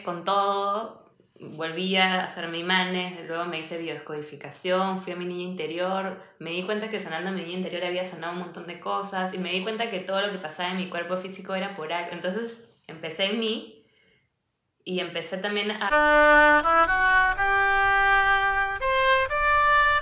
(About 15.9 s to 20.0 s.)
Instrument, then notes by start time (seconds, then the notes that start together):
oboe
15.90 D4
16.62 E4
16.86 F#4
17.36 G4
18.80 C5
19.29 D5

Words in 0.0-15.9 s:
con todo, volví a hacerme imanes, luego me hice biodescodificación, fui a mi niña interior, me di cuenta que sanando a mi niña interior había sanado un montón de cosas y me di cuenta que todo lo que pasaba en mi cuerpo físico era por algo. Entonces empecé en mí y empecé también a